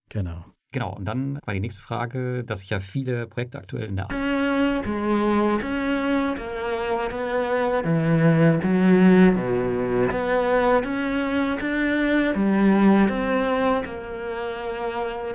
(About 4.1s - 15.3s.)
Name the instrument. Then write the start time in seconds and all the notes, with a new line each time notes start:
cello
4.10 C#4
4.85 G#3
5.61 C#4
6.37 A#3
7.10 B3
7.84 E3
8.63 F#3
9.35 B2
10.10 B3
10.83 C#4
11.60 D4
12.34 G3
13.08 C4
13.84 A#3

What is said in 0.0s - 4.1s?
Genau. Genau, und dann war die nächste Frage, dass sich ja viele Projekte aktuell in der